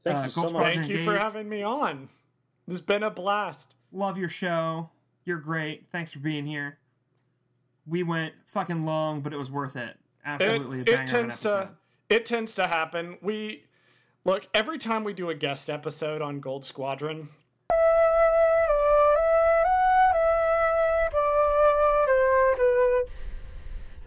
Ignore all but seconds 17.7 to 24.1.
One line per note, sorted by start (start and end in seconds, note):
17.70 18.67 E5
18.67 19.15 D5
19.15 19.64 E5
19.64 20.12 F#5
20.12 21.10 E5
21.12 22.07 D5
22.07 22.56 C5
22.57 23.06 B4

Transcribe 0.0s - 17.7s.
Thank uh, you so much. Thank you for having me on. This has been a blast. Love your show. You're great. Thanks for being here. We went fucking long, but it was worth it. Absolutely, it, a it tends of an episode. to it tends to happen. We look every time we do a guest episode on Gold Squadron.